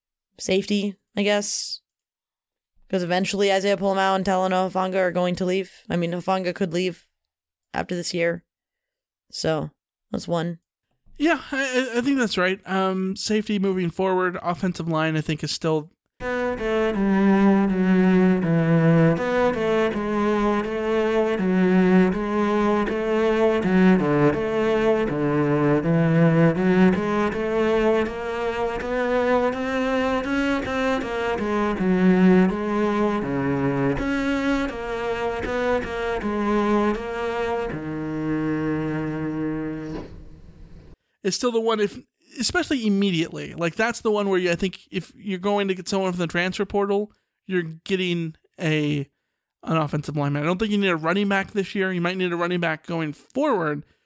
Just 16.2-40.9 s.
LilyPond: \new Staff \with { instrumentName = "cello" } { \time 4/4 \tempo 4 = 81 b8 a8 g4 fis4 e4 | b8 a8 gis4 a4 fis4 | gis4 a4 fis8 d8 a4 | d4 e4 fis8 gis8 a4 |
ais4 b4 c'4 cis'8 c'8 | ais8 gis8 fis4 gis4 cis4 | cis'4 ais4 b8 ais8 gis4 | ais4 dis2. | }